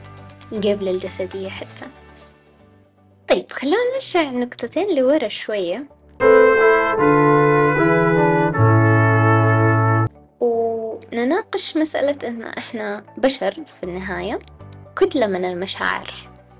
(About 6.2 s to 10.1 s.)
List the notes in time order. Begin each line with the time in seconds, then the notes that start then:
6.20 A3 C4 B4 C5
6.59 E4 A4
6.98 D3 F4 B4
7.74 E3 E4 G#4
8.15 D4
8.52 A2 C#4 E4 A4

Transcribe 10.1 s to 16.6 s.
ونناقش مسألة إن إحنا بشر في النهاية كتلة من المشاعر.